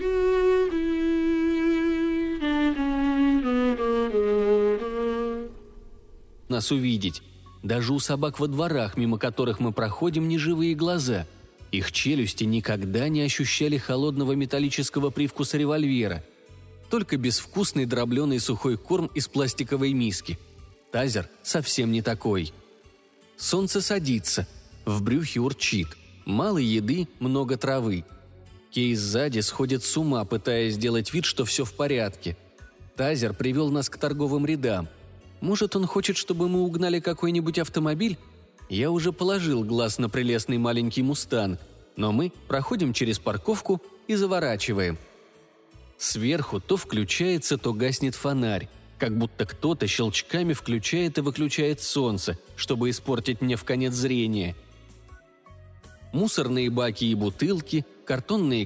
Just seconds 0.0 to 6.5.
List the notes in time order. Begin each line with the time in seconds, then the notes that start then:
0.00 F#4
0.71 E4
2.40 D4
2.75 C#4
3.42 B3
3.77 A#3
4.10 G#3
4.79 A#3